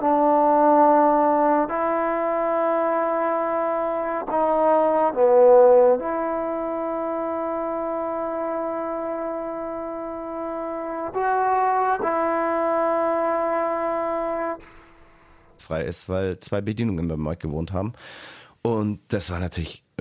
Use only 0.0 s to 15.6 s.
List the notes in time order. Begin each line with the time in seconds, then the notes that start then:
0.00 D4
1.68 E4
4.31 D#4
5.13 B3
5.98 E4
11.14 F#4
12.02 E4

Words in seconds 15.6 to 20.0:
frei ist, weil zwei Bedienungen beim Mike gewohnt haben. Und das war natürlich